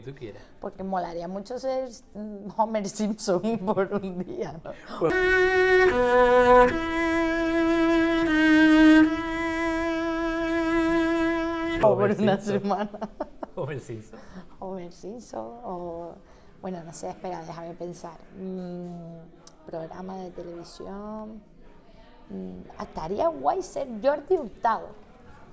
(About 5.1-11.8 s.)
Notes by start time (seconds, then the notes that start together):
5.10 F#4
5.90 B3
6.69 E4
8.26 D#4
9.04 E4